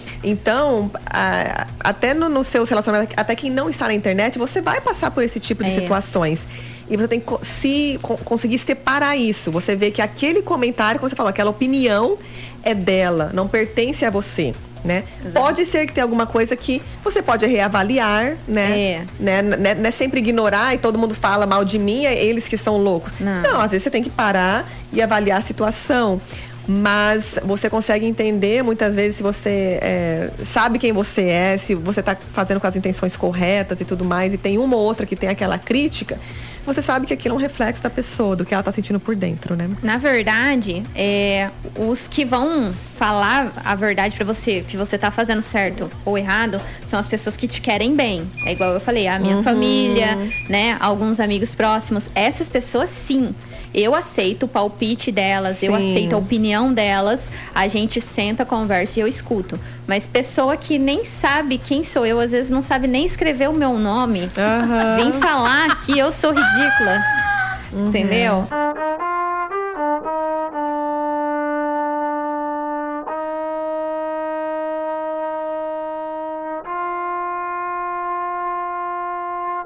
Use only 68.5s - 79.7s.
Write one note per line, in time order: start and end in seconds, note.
68.50 68.75 D4
68.75 68.99 D#4
68.99 69.50 F4
69.50 69.76 G4
69.76 70.01 D4
70.04 70.52 D#4
70.52 73.06 D4
73.08 76.64 D#4
76.64 79.66 F4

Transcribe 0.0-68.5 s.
Então, a- até no, no seu relacionamento, até quem não está na internet, você vai passar por esse tipo de É. situações. E você tem que se co- conseguir separar isso. Você vê que aquele comentário, como você falou, aquela opinião é dela, não pertence a você. Né? Pode ser que tenha alguma coisa que você pode reavaliar, né? É. Né? Né? Não é sempre ignorar e todo mundo fala mal de mim, é eles que são loucos. Não. às vezes você tem que parar e avaliar a situação. Mas você consegue entender muitas vezes se você é, sabe quem você é, se você está fazendo com as intenções corretas e tudo mais, e tem uma ou outra que tem aquela crítica, você sabe que aquilo é um reflexo da pessoa, do que ela está sentindo por dentro, né? Na verdade, é, os que vão falar a verdade pra você, que você tá fazendo certo ou errado, são as pessoas que te querem bem. É igual eu falei, a minha família, né? Alguns amigos próximos. Essas pessoas, sim. Eu aceito o palpite delas, eu Sim. aceito a opinião delas, a gente senta, conversa e eu escuto. Mas pessoa que nem sabe quem sou eu, às vezes não sabe nem escrever o meu nome, Aham. vem falar que eu sou ridícula. Entendeu?